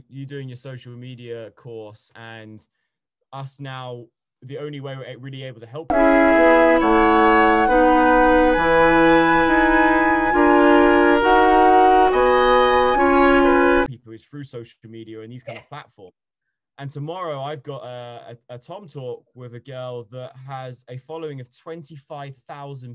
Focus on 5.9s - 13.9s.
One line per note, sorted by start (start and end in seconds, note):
5.90 6.34 C#4
5.90 7.68 E4
5.90 6.80 G#4
5.90 6.79 E5
6.35 6.79 B3
6.80 7.67 A3
6.80 7.68 C#5
6.80 8.52 F#5
7.67 8.55 B3
7.67 8.56 D#4
7.67 10.33 B4
8.52 9.44 E3
8.52 11.16 G#5
8.59 10.30 E4
9.47 10.33 D#4
10.30 11.22 D4
10.30 11.19 F4
10.30 12.11 A#4
11.20 12.11 D#4
11.20 12.96 F#4
11.20 12.10 F#5
12.10 12.94 B3
12.10 12.98 D#5
12.10 13.86 G#5
12.94 13.83 C#4
12.94 13.84 F4
12.94 13.42 C#5
13.43 13.86 B4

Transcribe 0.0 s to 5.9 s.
you're doing your social media course and us now the only way we're really able to help